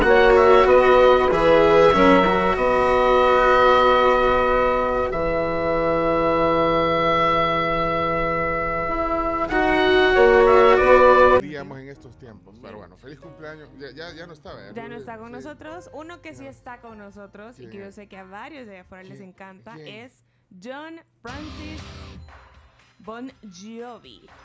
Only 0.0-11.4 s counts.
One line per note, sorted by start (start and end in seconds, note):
0.00 0.65 A#3
0.00 1.29 F#4
0.00 0.32 F#5
0.06 0.66 C#5
0.35 0.67 E5
0.65 1.28 B3
0.65 1.93 B4
0.65 1.30 D#5
1.30 1.93 E3
1.30 1.92 G#4
1.30 2.56 E5
1.92 2.56 F#3
1.92 2.24 C#4
1.92 2.55 A#4
2.26 5.10 F#4
2.55 5.09 B3
2.55 10.13 B4
2.55 5.09 D#5
5.10 8.87 E3
5.10 9.51 G#4
5.10 9.48 E5
8.87 9.49 E4
9.48 10.12 D#4
9.48 11.40 F#4
9.48 10.43 F#5
10.13 10.79 A#3
10.13 10.76 C#5
10.45 10.76 E5
10.76 11.40 B3
10.76 11.40 B4
10.76 11.39 D5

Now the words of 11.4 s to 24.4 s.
diríamos en estos tiempos. Pero bueno, feliz cumpleaños. Ya, ya, ya no estaba. ¿eh? Ya no está con Sí. nosotros. Uno que sí está con nosotros y que yo sé que a varios de afuera les encanta ¿Quién? es John Francis Bon Jovi